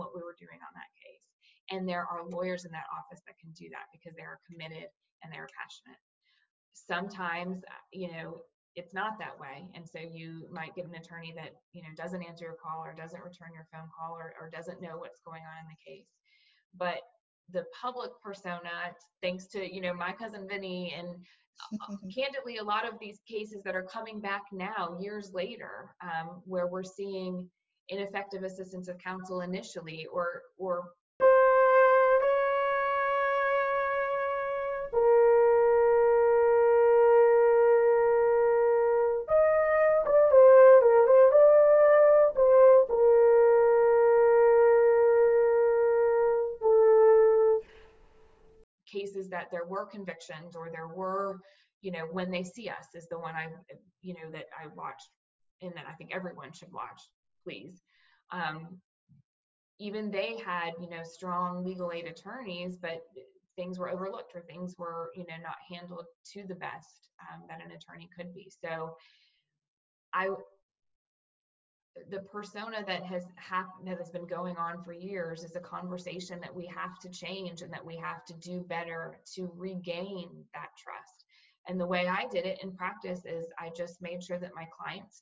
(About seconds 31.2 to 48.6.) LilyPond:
\new Staff \with { instrumentName = "horn" } { \time 4/4 \tempo 4 = 117 c''2 cis''2~ | cis''2.~ cis''16 ais'8.~ | ais'1~ | ais'2.~ ais'8. dis''16~ |
dis''4~ dis''16 d''8 c''4 ais'8 c''8 d''16~ | d''4.~ d''16 c''4 ais'4~ ais'16~ | ais'1~ | ais'2 a'2 | }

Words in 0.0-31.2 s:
what we were doing on that case. And there are lawyers in that office that can do that because they are committed and they are passionate. Sometimes uh, you know it's not that way. And so you might get an attorney that you know doesn't answer your call or doesn't return your phone call or, or doesn't know what's going on in the case. But the public persona thanks to you know my cousin vinny and uh, candidly a lot of these cases that are coming back now years later um, where we're seeing ineffective assistance of counsel initially or or